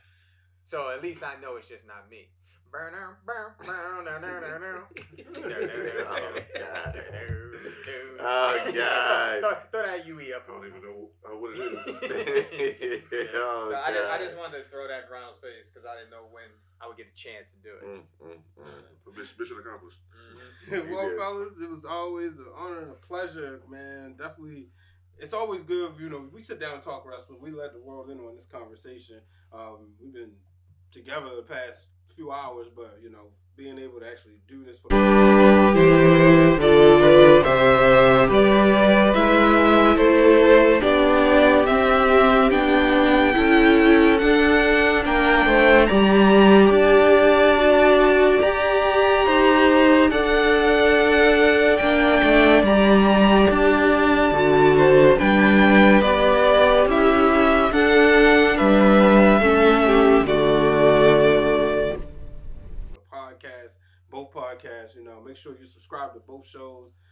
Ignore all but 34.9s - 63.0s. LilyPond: <<
  \new Staff \with { instrumentName = "violin" } { \time 4/4 \tempo 4 = 71 b'4 c''4 d''4 e''4 | d''4 e''4 c''4 d''4 | e''4 g''2 fis''4 | g''4 ais''4 a''2 |
ais''2 fis''2 | g''4 ais''4 a''2 | g''4 d''4 e''4 fis''4 | e''2 d''2 | }
  \new Staff \with { instrumentName = "violin" } { \time 4/4 g'2 a'8 b'8 c''4 | b'2 a'4 g'4~ | g'2 a'2 | ais'8 c''8 d''2.~ |
d''4 c''4 d''2~ | d''2.~ d''8 c''8 | b'2 e'4 a'4 | b'4 a'8 g'8 fis'2 | }
  \new Staff \with { instrumentName = "viola" } { \time 4/4 d'4 e'4 f'4 g'4~ | g'4 e'2 d'4 | c'4 d'4 e'4 d'4~ | d'4 g'2 fis'4 |
g'2 a'2 | d'4 g'2 fis'4 | d'4 g'2 d'4~ | d'4 cis'4 a2 | }
  \new Staff \with { instrumentName = "cello" } { \time 4/4 g4 e4 d4 c4 | g4 gis4 a4 b4 | c'4 b4 cis'4 d'4 | ais8 a8 g4 d'2 |
g'4 dis'4 d'2 | ais8 a8 g4 d'4 d4 | g4 b4 cis'4 d'4 | g4 a4 d2 | }
>>